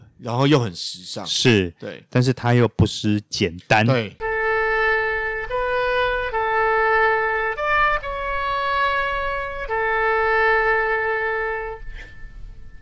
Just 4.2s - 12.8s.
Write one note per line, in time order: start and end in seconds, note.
4.20 5.47 A4
5.49 6.32 B4
6.32 7.56 A4
7.56 7.99 D5
8.02 9.68 C#5
9.68 11.80 A4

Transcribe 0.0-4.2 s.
然后又很时尚，是。对，但是它又不失简单、对。